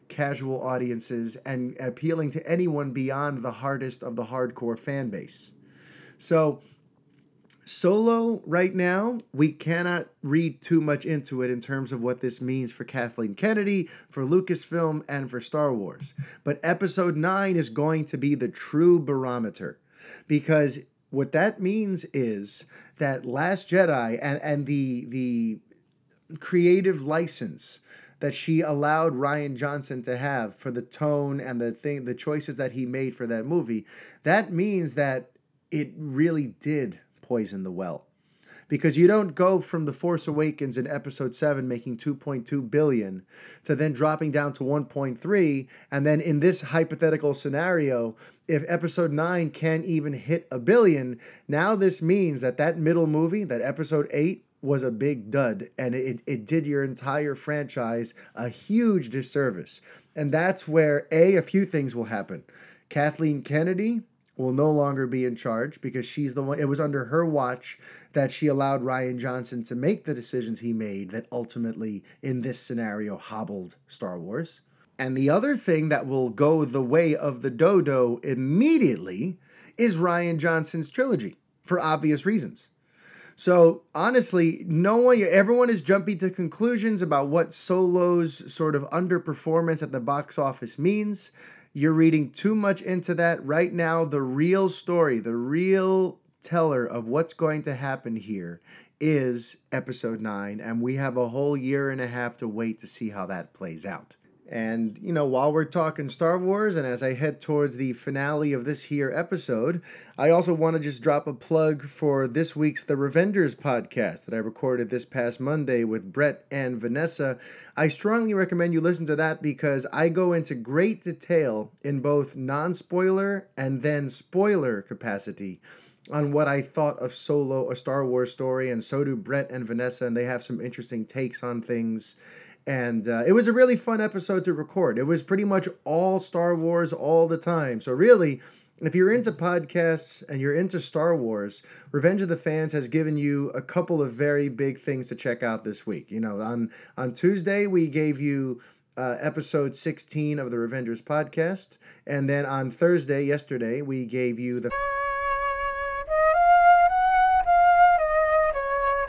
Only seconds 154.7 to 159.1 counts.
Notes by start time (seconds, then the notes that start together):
154.70 C#5
156.07 D#5
156.33 F5
156.88 F#5
157.45 F5
157.98 D#5
158.53 C#5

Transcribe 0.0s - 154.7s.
casual audiences, and appealing to anyone beyond the hardest of the hardcore fan base. So Solo, right now, we cannot read too much into it in terms of what this means for Kathleen Kennedy, for Lucasfilm, and for Star Wars. But episode 9 is going to be the true barometer because what that means is that Last Jedi and, and the, the creative license that she allowed Rian Johnson to have for the tone and the thing the choices that he made for that movie that means that it really did poison the well. Because you don't go from The Force Awakens in episode 7 making 2.2 billion to then dropping down to 1.3 and then in this hypothetical scenario if episode 9 can't even hit a billion, now this means that that middle movie, that episode 8 was a big dud and it, it did your entire franchise a huge disservice. And that's where A, a few things will happen. Kathleen Kennedy will no longer be in charge because she's the one it was under her watch that she allowed Rian Johnson to make the decisions he made that ultimately in this scenario hobbled Star Wars. And the other thing that will go the way of the dodo immediately is Rian Johnson's trilogy for obvious reasons. So honestly, no one, everyone is jumping to conclusions about what Solo's sort of underperformance at the box office means. You're reading too much into that right now. The real story, the real teller of what's going to happen here is episode nine, and we have a whole year and a half to wait to see how that plays out. And, you know, while we're talking Star Wars, and as I head towards the finale of this here episode, I also want to just drop a plug for this week's The Revengers podcast that I recorded this past Monday with Brett and Vanessa. I strongly recommend you listen to that because I go into great detail in both non spoiler and then spoiler capacity on what I thought of Solo, a Star Wars story, and so do Brett and Vanessa, and they have some interesting takes on things and uh, it was a really fun episode to record. It was pretty much all Star Wars all the time. So really, if you're into podcasts and you're into Star Wars, Revenge of the Fans has given you a couple of very big things to check out this week. You know, on on Tuesday we gave you uh, episode 16 of the Revengers podcast. And then on Thursday, yesterday, we gave you the